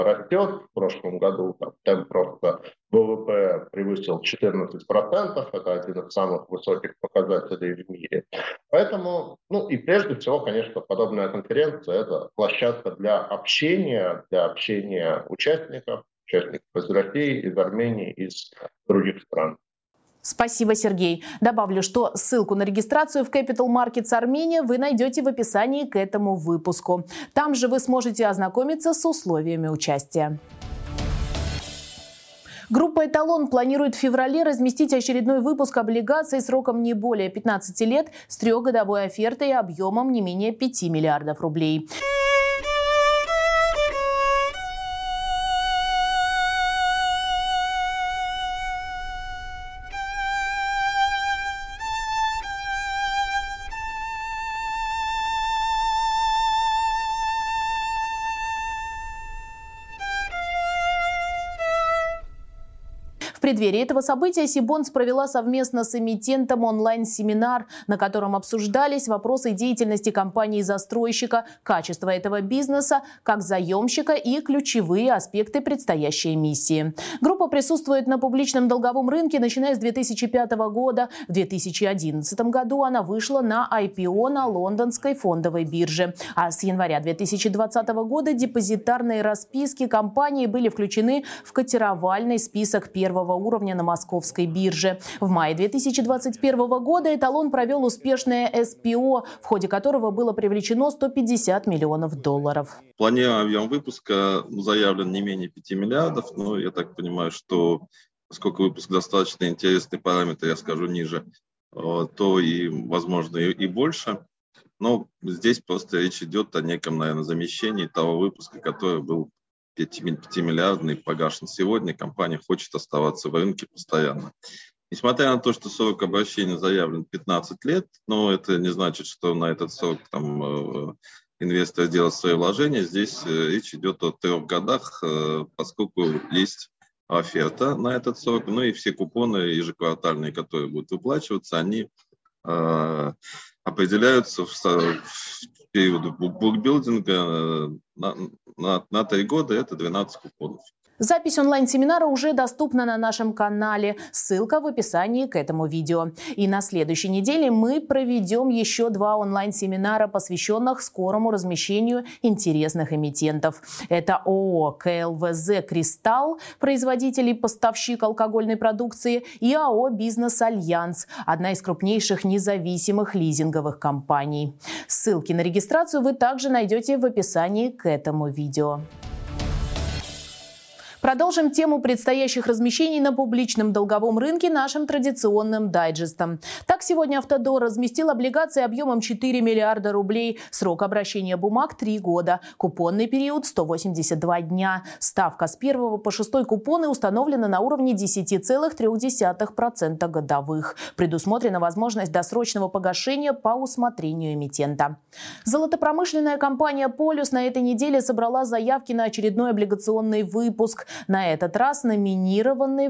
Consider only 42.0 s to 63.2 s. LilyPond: \new Staff \with { instrumentName = "violin" } { \time 4/4 \tempo 4 = 95 cis''4 d''4 e''8. d''16 cis''4 | fis''1~ | fis''1~ | fis''8 g''2. a''8~ |
a''8 g''2 a''4.~ | a''1~ | a''1~ | a''8 g''8 f''2 e''4 | }